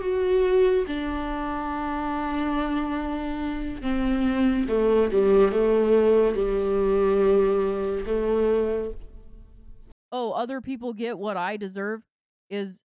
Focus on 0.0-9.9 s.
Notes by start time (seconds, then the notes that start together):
0.00 F#4
0.87 D4
3.81 C4
4.68 A3
5.11 G3
5.52 A3
6.35 G3
8.06 A3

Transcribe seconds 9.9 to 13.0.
oh, other people get what I deserve is